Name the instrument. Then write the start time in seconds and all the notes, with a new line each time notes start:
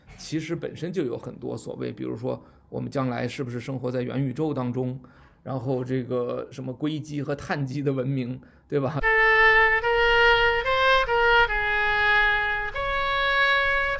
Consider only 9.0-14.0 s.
oboe
9.02 A4
9.82 A#4
10.64 C5
11.07 A#4
11.47 G#4
12.74 C#5